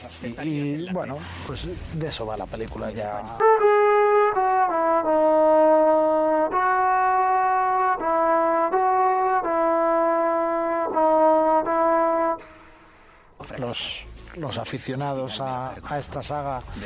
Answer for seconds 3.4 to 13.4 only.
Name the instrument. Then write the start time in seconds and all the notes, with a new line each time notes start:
trombone
3.40 A4
3.59 G#4
4.34 F#4
4.69 E4
5.04 D#4
6.52 F#4
7.99 E4
8.71 F#4
9.44 E4
10.93 D#4
11.64 E4